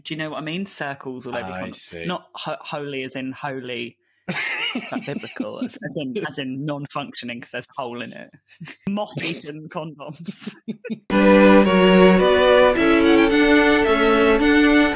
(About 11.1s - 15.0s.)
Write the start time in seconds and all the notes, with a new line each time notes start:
11.10 G3 D4 B4
11.64 F#3 F#4 A#4 C#5
12.18 B3 B4 D5
12.74 C#4 E4 A4 E5
13.04 F#5
13.17 G5
13.29 D4 F#5
13.84 A3 C#4 E5
14.39 D4 F#5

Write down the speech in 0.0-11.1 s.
Do you know what I mean? Circles all over. I condom. see. Not ho- holy as in holy, like biblical, as, as in as in non-functioning because there's a hole in it. Moth-eaten condoms.